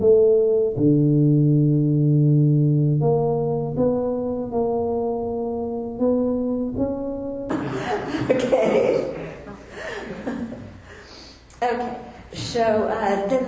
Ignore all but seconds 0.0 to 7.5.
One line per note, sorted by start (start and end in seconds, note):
0.00 0.75 A3
0.76 3.00 D3
3.00 3.75 A#3
3.76 4.51 B3
4.51 5.99 A#3
5.99 6.74 B3
6.77 7.50 C#4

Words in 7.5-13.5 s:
okay. okay. So uh, then